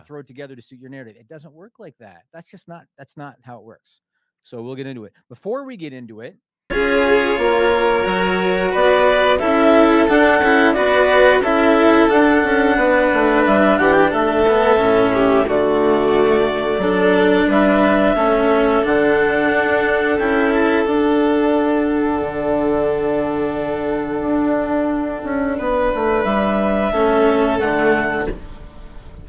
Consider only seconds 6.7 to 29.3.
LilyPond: <<
  \new Staff \with { instrumentName = "clarinet" } { \time 4/4 \tempo 4 = 89 cis''2. d''4 | e''4 fis''4 d''4 e''4 | fis''2 e''8 fis''16 g''16 e''4~ | e''4 d''2. |
e''2 fis''2 | g''8 a''8 fis''2.~ | fis''1~ | fis''4 e''2 fis''4 | }
  \new Staff \with { instrumentName = "violin" } { \time 4/4 gis'4 ais'2 b'4 | a'2 b'4 a'4~ | a'4 b'4. g'8 a'4~ | a'8 g'8 fis'2 a'4 |
b'4 a'2.~ | a'1~ | a'1 | b'2 a'2 | }
  \new Staff \with { instrumentName = "cello" } { \time 4/4 f'2 fis'2 | e'4 d'8 e'8 fis'4 e'4 | d'2.~ d'8 b8 | cis'4 a2 d'4~ |
d'4 cis'4 d'2 | e'4 d'2.~ | d'1~ | d'2 cis'4 a4 | }
  \new Staff \with { instrumentName = "bassoon" } { \time 4/4 cis'4 ais4 fis4 b4 | cis'4 d'8 cis'8 b4 cis'4 | d'8 cis'8 b8 a8 g8 e8 a4 | a,4 d2 fis4 |
g4 a4 d4 d'4 | cis'4 d'2 d4~ | d2 d'4. cis'8 | b8 a8 g4 a4 d4 | }
>>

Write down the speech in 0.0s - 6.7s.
and throw it together to suit your narrative. It doesn't work like that. That's just not. That's not how it works. So we'll get into it. Before we get into it,